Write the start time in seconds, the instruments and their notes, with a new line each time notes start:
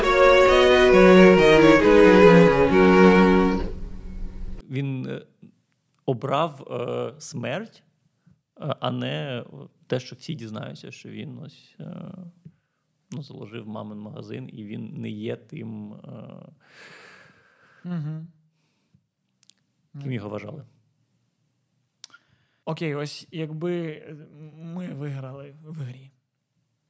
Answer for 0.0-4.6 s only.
0.00 cello A#3, viola F#4, violin C#5
0.48 cello B3, violin D#5
0.71 violin B4
0.92 cello F#3, violin C#5
1.15 violin A#4
1.36 cello D#3, violin D#5
1.55 viola E4, violin C#5
1.79 cello G#3, viola D#4, violin G#4 B4
2.04 cello F#3
2.25 cello F3, viola C#4
2.46 cello C#3
2.69 cello F#3, violin F#4 A#4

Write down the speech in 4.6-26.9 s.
Він е, обрав е, смерть, е, а не те, що всі дізнаються, що він ось е, ну, заложив мамин магазин, і він не є тим, угу. ким його вважали. Окей, ось якби ми виграли в грі.